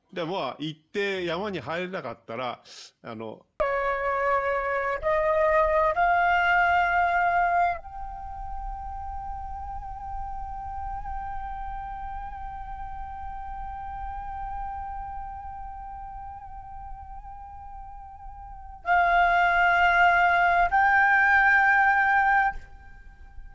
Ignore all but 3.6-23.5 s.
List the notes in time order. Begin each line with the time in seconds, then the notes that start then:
3.60 C#5
5.01 D#5
5.95 F5
7.77 G5
18.84 F5
20.70 G5